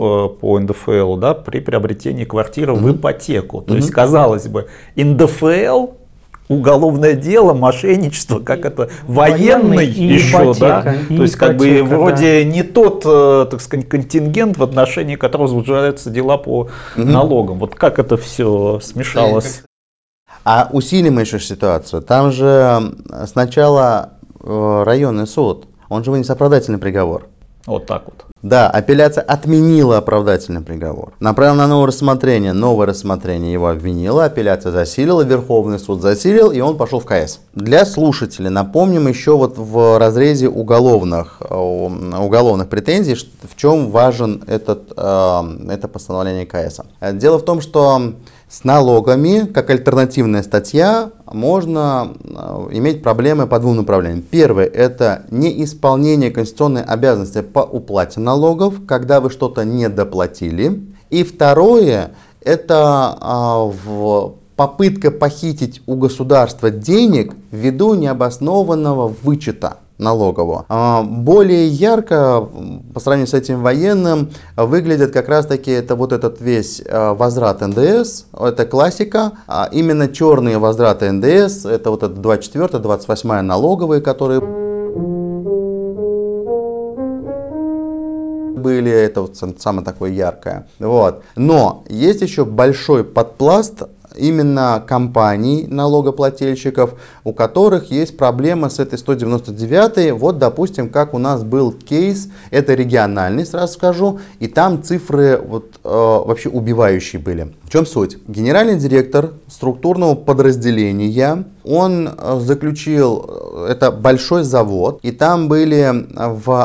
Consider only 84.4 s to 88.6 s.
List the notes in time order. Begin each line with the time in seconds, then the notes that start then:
84.40 G#3
84.95 F3
85.44 G3
85.95 G#3
86.45 A#3
86.96 C4
87.25 C#4
87.50 D#4